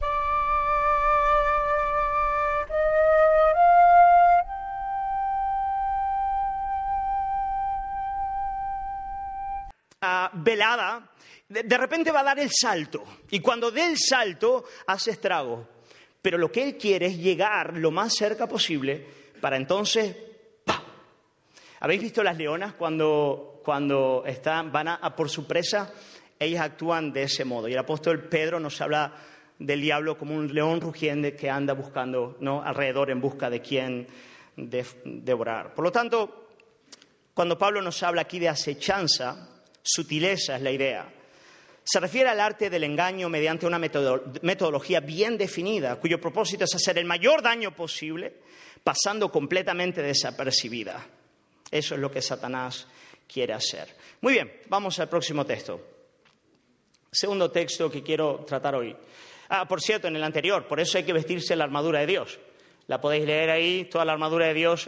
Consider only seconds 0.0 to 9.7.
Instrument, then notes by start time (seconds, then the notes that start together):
flute
0.01 D5
2.69 D#5
3.53 F5
4.41 G5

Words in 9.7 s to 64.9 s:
ah, velada, de, repente va a dar el salto, y cuando dé el salto hace estrago. Pero lo que él quiere es llegar lo más cerca posible para entonces. ¿Habéis visto las leonas cuando, cuando están, van a por su presa? ellas actúan de ese modo. Y el apóstol Pedro nos habla del diablo como un león rugiente que anda buscando ¿no? alrededor en busca de quien devorar. Por lo tanto, cuando Pablo nos habla aquí de acechanza, sutileza es la idea. Se refiere al arte del engaño mediante una metodología bien definida, cuyo propósito es hacer el mayor daño posible, pasando completamente desapercibida. Eso es lo que Satanás quiere hacer. Muy bien, vamos al próximo texto. Segundo texto que quiero tratar hoy. Ah, por cierto, en el anterior, por eso hay que vestirse la armadura de Dios. La podéis leer ahí, toda la armadura de Dios.